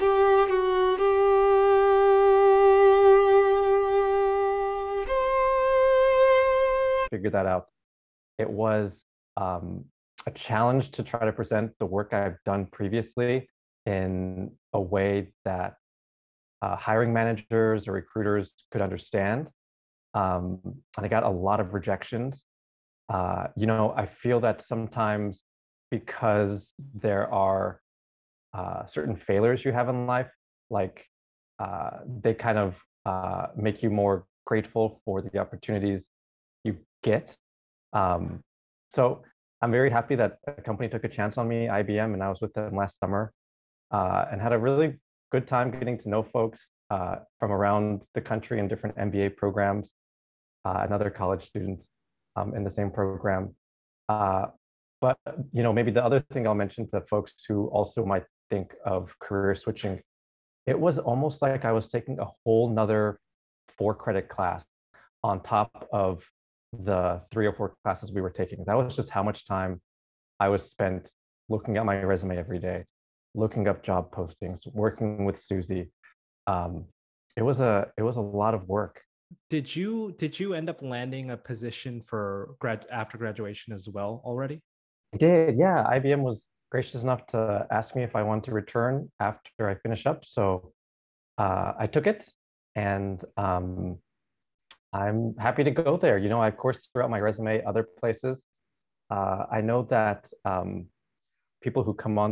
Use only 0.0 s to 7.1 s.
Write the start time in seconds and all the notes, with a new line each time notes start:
0.00 G4
0.49 F#4
0.98 G4
5.07 C5